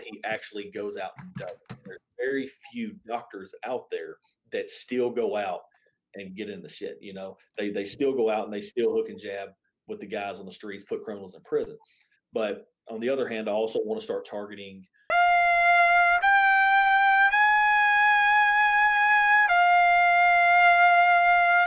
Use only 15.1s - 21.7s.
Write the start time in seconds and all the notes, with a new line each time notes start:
15.10 F5
16.22 G5
17.31 G#5
19.48 F5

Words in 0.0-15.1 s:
He actually goes out and does." There's very few doctors out there that still go out and get in the shit. You know, they they still go out and they still hook and jab with the guys on the streets, put criminals in prison. But on the other hand, I also want to start targeting